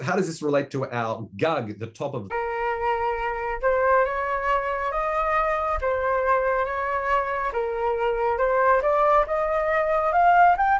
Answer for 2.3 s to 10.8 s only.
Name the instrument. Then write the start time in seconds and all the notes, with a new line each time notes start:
flute
2.30 A#4
3.61 C5
4.05 C#5
4.91 D#5
5.81 C5
6.65 C#5
7.53 A#4
8.38 C5
8.82 D5
9.26 D#5
10.12 F5
10.57 G5